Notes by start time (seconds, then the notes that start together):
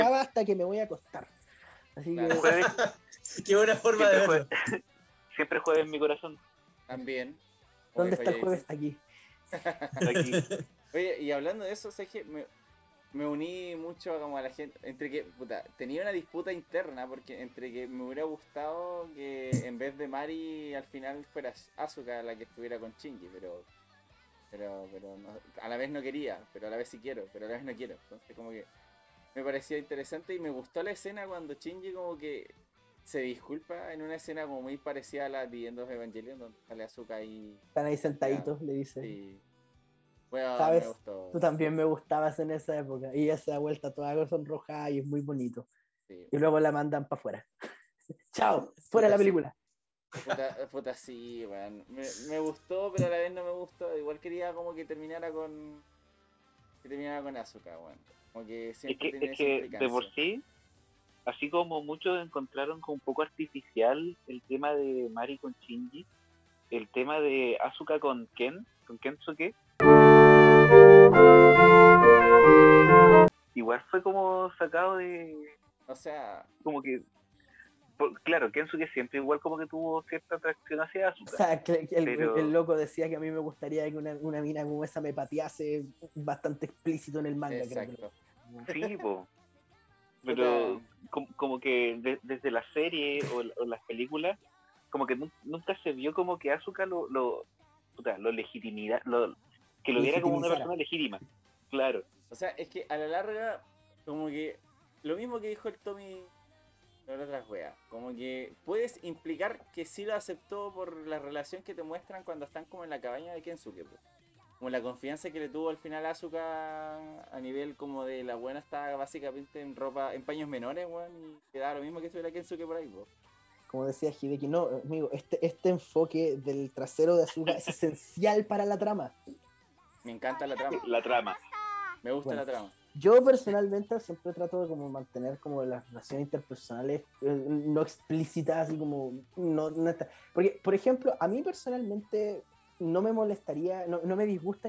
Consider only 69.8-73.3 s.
69.80 D3 A3 F#4 D5
70.68 G3 A#3 G4
71.10 A3 C4 F4 F5
71.54 F3 F4 A4
72.01 A#3 A#4 D5
72.20 C5
72.43 D#3 G4
72.86 F3 F4 A4
73.11 D#4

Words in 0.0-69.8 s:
acaba hasta que me voy a acostar. Así que. Jueves, Qué buena forma de siempre, verlo. jueves, siempre jueves en mi corazón. También. ¿dónde está el jueves? Aquí. Aquí. Oye, y hablando de eso, ¿sabes qué? Me, me uní mucho como a la gente. Entre que, puta, tenía una disputa interna porque entre que me hubiera gustado que en vez de Mari al final fuera Asuka la que estuviera con Shinji, pero. Pero, pero no- a la vez no quería, pero a la vez sí quiero, pero a la vez no quiero. Entonces, como que me parecía interesante y me gustó la escena cuando Shinji, como que se disculpa en una escena como muy parecida a la de End of Evangelion, donde sale Asuka y. Están ahí sentaditos, le dice. y bueno, ¿Sabes? me gustó. Tú también me gustabas en esa época. Y ella se da vuelta toda sonrojada y es muy bonito. Sí. Y luego la mandan para afuera. Chao, fuera la película. Puta, puta, sí, weón. Me, me gustó, pero a la vez no me gustó. Igual quería como que terminara con. Que terminara con Asuka, weón. Como que Es siempre que, tiene es esa que de por sí, así como muchos encontraron como un poco artificial el tema de Mari con Shinji, el tema de Asuka con Ken, con Kensuke,